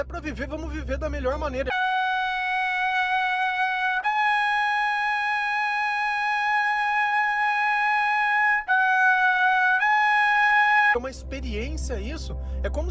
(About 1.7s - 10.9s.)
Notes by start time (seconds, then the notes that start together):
1.70 F#5
4.03 G#5
8.67 F#5
9.79 G#5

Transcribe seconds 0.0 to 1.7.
pra viver, vamos viver da melhor maneira.